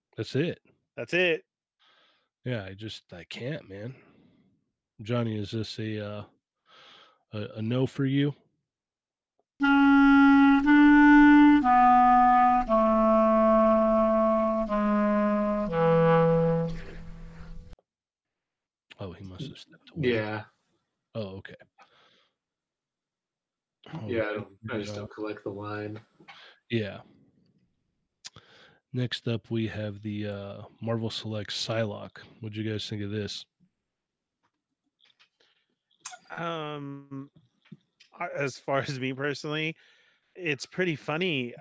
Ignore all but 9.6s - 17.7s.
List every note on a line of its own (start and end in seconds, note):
9.60 10.62 C#4
10.63 11.62 D4
11.62 12.63 B3
12.67 14.67 A3
14.67 15.67 G#3
15.67 16.69 E3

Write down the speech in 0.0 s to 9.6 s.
that's it. that's it. Yeah, I just I can't, man. Johnny, is this a uh a, a no for you?